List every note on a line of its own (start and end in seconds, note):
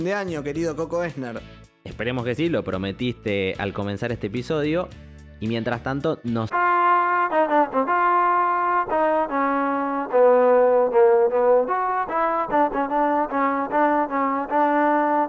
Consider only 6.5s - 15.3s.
6.52 7.30 F4
7.30 7.49 D#4
7.49 7.69 D4
7.72 7.87 C4
7.87 8.87 F4
8.90 9.29 D#4
9.29 10.09 C#4
10.11 10.91 B3
10.91 11.29 A#3
11.29 11.67 B3
11.67 12.07 F#4
12.08 12.48 E4
12.50 12.70 D4
12.73 12.89 C#4
12.89 13.29 D4
13.30 13.70 C#4
13.71 14.08 D4
14.08 14.48 C#4
14.49 15.29 D4